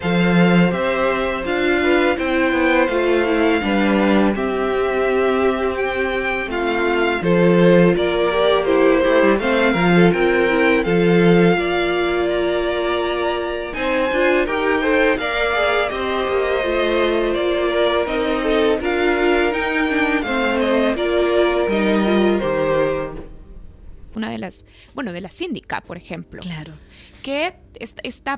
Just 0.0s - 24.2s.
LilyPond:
<<
  \new Staff \with { instrumentName = "violin" } { \time 4/4 \tempo 4 = 83 f''4 e''4 f''4 g''4 | f''2 e''2 | g''4 f''4 c''4 d''4 | c''4 f''4 g''4 f''4~ |
f''4 ais''2 gis''4 | g''4 f''4 dis''2 | d''4 dis''4 f''4 g''4 | f''8 dis''8 d''4 dis''4 c''4 | }
  \new Staff \with { instrumentName = "violin" } { \time 4/4 c''2~ c''8 b'8 c''4~ | c''4 b'4 g'2~ | g'4 f'4 a'4 ais'4 | g'8 e'8 c''8 ais'16 a'16 ais'4 a'4 |
d''2. c''4 | ais'8 c''8 d''4 c''2~ | c''8 ais'4 a'8 ais'2 | c''4 ais'2. | }
  \new Staff \with { instrumentName = "viola" } { \time 4/4 a'4 g'4 f'4 e'4 | f'8 e'8 d'4 c'2~ | c'2 f'4. g'8 | e'8 g'8 c'8 f'4 e'8 f'4~ |
f'2. dis'8 f'8 | g'8 a'8 ais'8 gis'8 g'4 f'4~ | f'4 dis'4 f'4 dis'8 d'8 | c'4 f'4 dis'8 f'8 g'4 | }
  \new Staff \with { instrumentName = "cello" } { \time 4/4 f4 c'4 d'4 c'8 b8 | a4 g4 c'2~ | c'4 a4 f4 ais4~ | ais8 a16 g16 a8 f8 c'4 f4 |
ais2. c'8 d'8 | dis'4 ais4 c'8 ais8 a4 | ais4 c'4 d'4 dis'4 | a4 ais4 g4 dis4 | }
>>